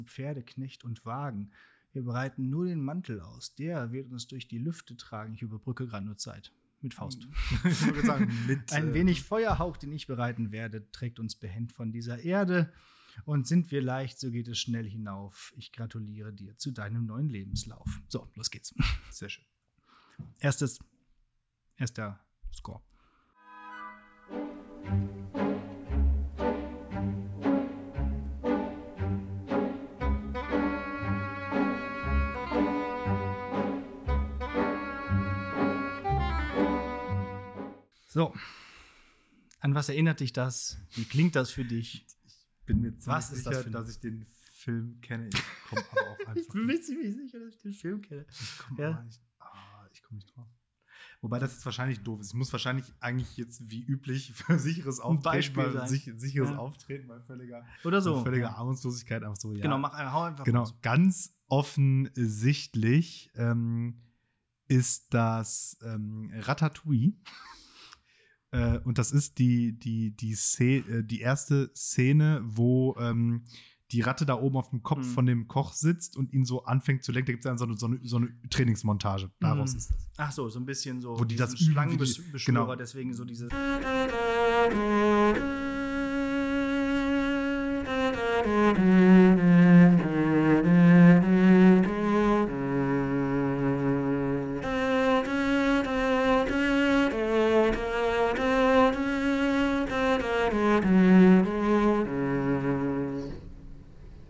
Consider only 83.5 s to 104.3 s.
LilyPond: \new Staff \with { instrumentName = "cello" } { \time 4/4 \tempo 4 = 97 cis'8 c'8 ais4 gis4 cis'4~ | cis'2. c'8 ais8 | gis8 fis4 f4 dis4 f8~ | f8 fis4 gis4 cis4.~ |
cis2 c'4 cis'4 | c'4 cis'4 a4 ais4 | c'4 cis'4. c'8 ais8 gis8 | fis4 gis4 cis2 | }